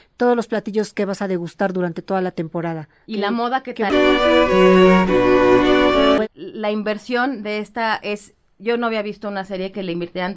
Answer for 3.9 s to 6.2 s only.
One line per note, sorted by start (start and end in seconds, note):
3.90 4.50 B3
3.90 4.19 D4
3.90 4.19 F#4
3.90 4.48 D5
4.21 4.46 E4
4.21 4.78 B4
4.46 5.08 F#3
4.46 5.03 F#4
4.46 5.05 C#5
4.80 5.07 A#4
5.07 5.63 B2
5.07 5.93 D4
5.07 6.18 F#4
5.07 5.64 B4
5.63 5.92 B3
5.63 6.18 D5
5.92 6.18 A3
5.92 6.18 C#4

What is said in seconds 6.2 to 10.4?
bueno, La inversión de esta es, yo no había visto una serie que le invirtieran